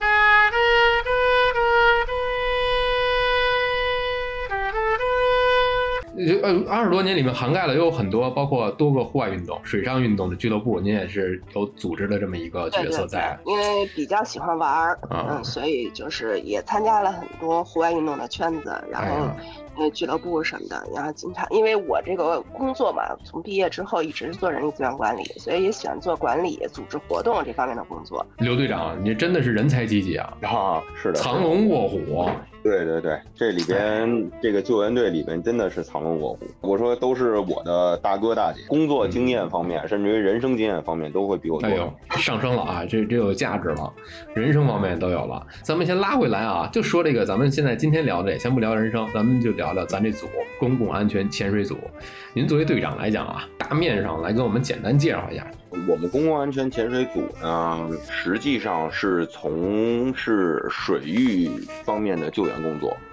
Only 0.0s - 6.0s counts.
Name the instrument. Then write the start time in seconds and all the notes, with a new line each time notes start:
oboe
0.00 G#4
0.51 A#4
1.05 B4
1.54 A#4
2.07 B4
4.49 G4
4.72 A4
4.98 B4